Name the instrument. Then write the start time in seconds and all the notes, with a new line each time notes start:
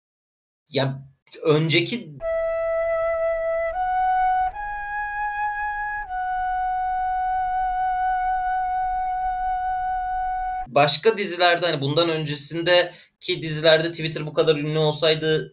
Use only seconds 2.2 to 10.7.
flute
2.20 E5
3.72 F#5
4.53 G#5
6.04 F#5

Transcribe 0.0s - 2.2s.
ya önceki